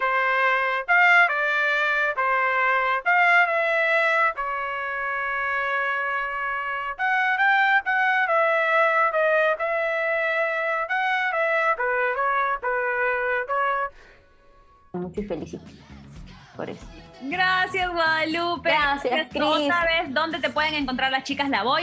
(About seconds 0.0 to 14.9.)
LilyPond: \new Staff \with { instrumentName = "trumpet" } { \time 4/4 \tempo 4 = 138 c''2 f''4 d''4~ | d''4 c''2 f''4 | e''2 cis''2~ | cis''1 |
fis''4 g''4 fis''4 e''4~ | e''4 dis''4 e''2~ | e''4 fis''4 e''4 b'4 | cis''4 b'2 cis''4 | }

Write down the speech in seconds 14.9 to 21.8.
mucho y felicito por eso. Gracias, Guadalupe. Gracias, Cris. Otra vez, ¿dónde te pueden encontrar las chicas? La voy